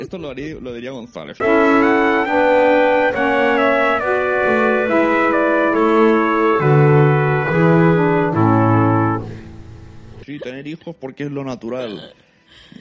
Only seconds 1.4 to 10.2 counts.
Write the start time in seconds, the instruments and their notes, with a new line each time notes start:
1.40 double bass C#4, saxophone E4, clarinet A4, trumpet E5
1.82 trumpet F#5
2.24 double bass B3, saxophone D4, clarinet B4, trumpet G5
3.12 double bass A#3, saxophone C#4, clarinet C#5, trumpet F#5
3.57 trumpet E5
4.00 double bass B3, saxophone F#4, clarinet B4, trumpet D5
4.45 double bass A3
4.85 double bass G#3, saxophone E4, trumpet E5
5.32 trumpet D5
5.72 double bass A3, clarinet A4, trumpet C#5
6.58 double bass D3, saxophone F#4, trumpet B4
7.49 double bass E3, saxophone E4, clarinet G#4
7.93 saxophone D4
8.32 double bass A2, saxophone C#4, clarinet E4, trumpet A4